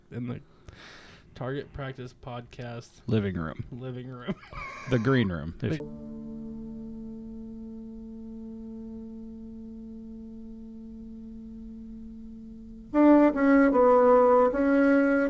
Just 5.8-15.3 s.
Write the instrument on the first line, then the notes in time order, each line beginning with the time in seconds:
bassoon
5.80 A3
12.92 D4
13.34 C#4
13.71 B3
14.51 C#4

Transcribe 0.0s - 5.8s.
in the Target Practice Podcast Living room, living room. the green room, if